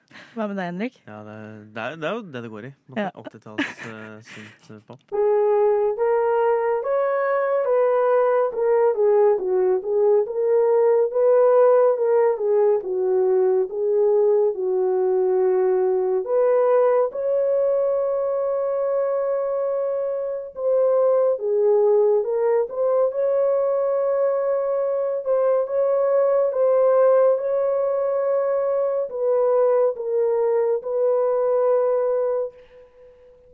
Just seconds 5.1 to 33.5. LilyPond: \new Staff \with { instrumentName = "horn" } { \time 4/4 \tempo 4 = 70 gis'4 ais'4 cis''4 b'4 | ais'8 gis'8 fis'8 gis'8 ais'4 b'4 | ais'8 gis'8 fis'4 gis'4 fis'4~ | fis'4 b'4 cis''2~ |
cis''2 c''4 gis'4 | ais'8 c''8 cis''2~ cis''8 c''8 | cis''4 c''4 cis''2 | b'4 ais'4 b'2 | }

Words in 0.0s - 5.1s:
Hva med deg, Henrik? Ja, det, det, er, det er jo det det går i. Ja. 80-talls uh, synth-pop.